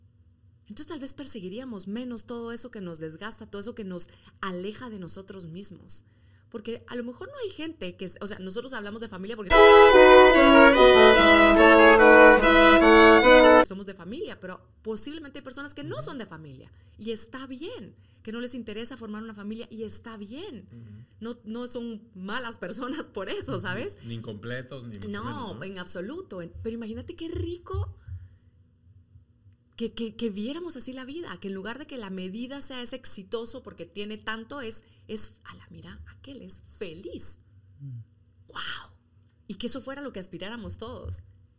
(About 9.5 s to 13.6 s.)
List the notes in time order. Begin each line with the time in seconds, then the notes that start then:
9.50 E4 G#4 B4 E5
9.90 D#4 F#4 B4
10.30 C#4 E4 C#5
10.53 A#4
10.71 B3 F#4 B4 D#5
10.93 A3
11.13 G#3 E4 E5
11.54 A3 A4 C#5
11.77 G#4
11.97 D#4 F#4 B4
12.36 G#3 E4 B4
12.42 E5
12.80 A3 C#5 F#5
13.21 B3 D#4 B4
13.42 A4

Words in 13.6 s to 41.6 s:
somos de familia, pero posiblemente hay personas que no son de familia. Y está bien, que no les interesa formar una familia y está bien. no, no son malas personas por eso, ¿sabes? Ni incompletos, ni... No, ¿no? en absoluto. Pero imagínate qué rico que, viéramos así la vida, que en lugar de que la medida sea es exitoso porque tiene tanto, es, es a la mira, aquel es feliz. ¡Wow! Y que eso fuera lo que aspiráramos todos.